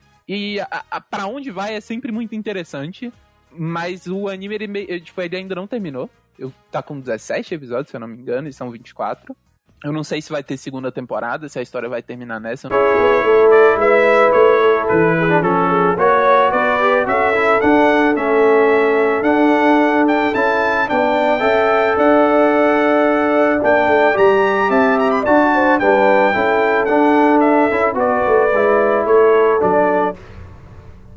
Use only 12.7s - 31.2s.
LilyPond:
<<
  \new Staff \with { instrumentName = "trumpet" } { \time 4/4 \tempo 4 = 110 cis''4. d''8 e''4 cis''4 | b'4 a'4 cis''4 d''4 | e''4 fis''4 e''2 | fis''4. g''8 a''4 g''4~ |
g''4 fis''2. | g''4 ais''4 a''8 ais''16 b''16 a''4 | g''2 fis''4 e''4 | d''2 cis''4 d''4 | }
  \new Staff \with { instrumentName = "horn" } { \time 4/4 gis'4 a'4 b'4. a'8~ | a'8 gis'8 a'8 gis'8 cis''4 b'4 | a'1~ | a'2. d''4 |
e''4 d''2.~ | d''2 e''4 d''8 c''8 | b'4 a'2. | b'2 a'2 | }
  \new Staff \with { instrumentName = "trombone" } { \time 4/4 e'1~ | e'8. d'16 cis'4 fis'4. g'8 | fis'8 e'8 d'4 cis'2 | d'2 e'4 d'4 |
a'1 | d'4 g'2 fis'4 | d'4 e'4 d'4. e'8 | fis'4 e'2 d'4 | }
  \new Staff \with { instrumentName = "tuba" } { \time 4/4 cis'8 b8 a4 gis4 a4 | e4 f4 ais4 b4 | cis'4 d'4 a2 | d'2 cis'4 b4 |
cis'4 d'2. | ais8 a8 g4 c'4 d'4 | g4 cis'4 d'4. cis'8 | b8 a8 gis4 a4 fis4 | }
>>